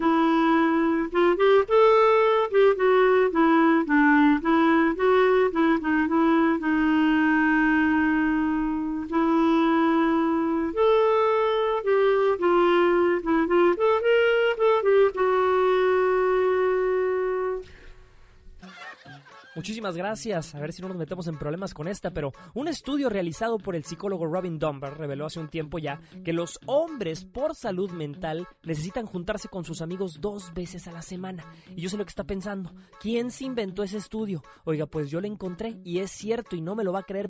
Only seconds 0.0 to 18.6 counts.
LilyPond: \new Staff \with { instrumentName = "clarinet" } { \time 4/4 \tempo 4 = 109 e'2 f'8 g'8 a'4~ | a'8 g'8 fis'4 e'4 d'4 | e'4 fis'4 e'8 dis'8 e'4 | dis'1~ |
dis'8 e'2. a'8~ | a'4. g'4 f'4. | e'8 f'8 a'8 ais'4 a'8 g'8 fis'8~ | fis'1 | }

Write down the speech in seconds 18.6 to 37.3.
Muchísimas gracias. A ver si no nos metemos en problemas con esta, pero un estudio realizado por el psicólogo Robin Dunbar reveló hace un tiempo ya que los hombres por salud mental necesitan juntarse con sus amigos dos veces a la semana. Y yo sé lo que está pensando. ¿Quién se inventó ese estudio? Oiga, pues yo lo encontré y es cierto y no me lo va a creer,